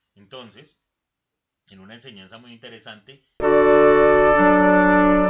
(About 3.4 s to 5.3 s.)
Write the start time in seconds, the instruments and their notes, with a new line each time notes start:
3.40 bassoon D3, clarinet F#4, oboe A4, flute D5
4.32 bassoon F#3, clarinet D4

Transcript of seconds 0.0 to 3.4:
Entonces, en una enseñanza muy interesante